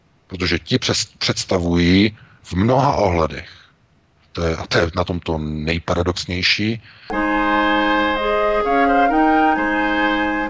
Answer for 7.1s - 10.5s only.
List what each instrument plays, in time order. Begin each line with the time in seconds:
7.10 bassoon G#3, clarinet D#4, oboe C5, flute G#5
8.15 clarinet G#4, flute D#5
8.64 bassoon C#4, oboe C#5, flute F5
8.87 oboe C5
9.08 clarinet D#4, bassoon D#4, oboe A#4, flute G5
9.55 bassoon G#3, oboe C5, flute G#5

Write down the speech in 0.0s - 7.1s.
Protože ti představují v mnoha ohledech, to je, to je na tom to nejparadoxnější,